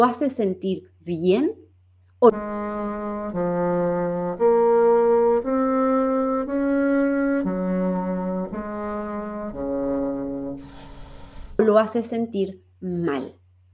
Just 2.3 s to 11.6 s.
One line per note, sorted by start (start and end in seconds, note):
2.30 3.33 G#3
3.33 4.36 F3
4.38 5.42 A#3
5.43 6.46 C4
6.46 7.44 C#4
7.44 8.47 F#3
8.51 9.52 G#3
9.52 10.55 C#3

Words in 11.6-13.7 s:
lo hace sentir mal?